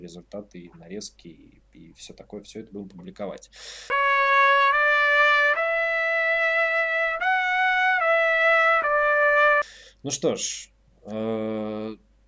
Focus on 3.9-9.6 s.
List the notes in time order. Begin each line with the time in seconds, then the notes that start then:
3.90 C#5
4.72 D5
5.55 E5
7.20 F#5
8.00 E5
8.82 D5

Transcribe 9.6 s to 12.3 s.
Ну что ж, э,